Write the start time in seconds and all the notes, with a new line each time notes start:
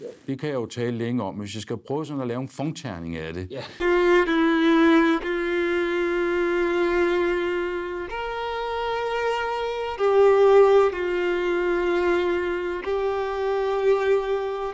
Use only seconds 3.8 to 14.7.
3.80 F4
4.26 E4
5.22 F4
8.09 A#4
9.97 G4
10.92 F4
12.83 G4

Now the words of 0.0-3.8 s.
Det kan jeg jo tale længe om. Hvis jeg skal prøve sådan at lave en fondterning af det, ja.